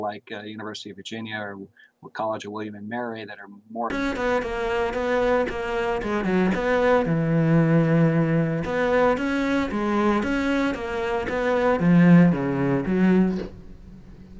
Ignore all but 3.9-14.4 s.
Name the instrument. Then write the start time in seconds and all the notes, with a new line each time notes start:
cello
3.90 C#4
4.16 B3
4.42 A#3
4.93 B3
5.49 A#3
6.02 G#3
6.24 F#3
6.54 B3
7.05 E3
8.64 B3
9.17 C#4
9.71 G#3
10.23 C#4
10.74 A#3
11.29 B3
11.79 F3
12.32 C#3
12.85 F#3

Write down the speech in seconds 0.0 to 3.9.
like uh, University of Virginia or College of William and Mary that are more